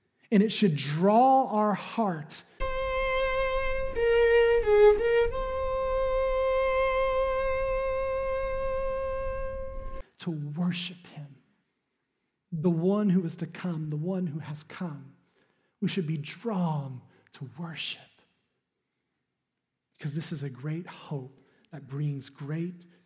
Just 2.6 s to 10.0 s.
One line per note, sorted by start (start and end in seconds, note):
2.60 3.94 C5
3.95 4.63 A#4
4.63 4.97 G#4
4.98 5.30 A#4
5.30 10.01 C5